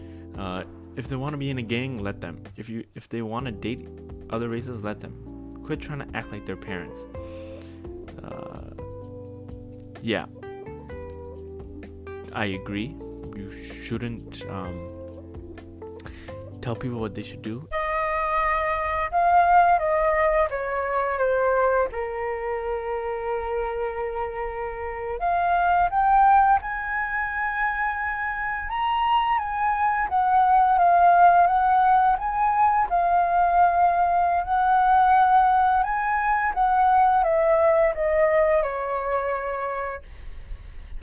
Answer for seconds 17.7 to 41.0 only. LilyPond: \new Staff \with { instrumentName = "flute" } { \time 4/4 \tempo 4 = 86 dis''2 f''4 dis''4 | cis''4 c''4 ais'2~ | ais'2~ ais'8. f''4 g''16~ | g''8. gis''2. ais''16~ |
ais''8. gis''4 fis''4 f''4 fis''16~ | fis''8. gis''4 f''2~ f''16 | fis''2 gis''4 fis''4 | e''4 dis''4 cis''2 | }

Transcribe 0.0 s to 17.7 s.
Uh, if they want to be in a gang, let them. If you if they want to date other races, let them. Quit trying to act like their parents. Uh, yeah, I agree. You shouldn't um, tell people what they should do.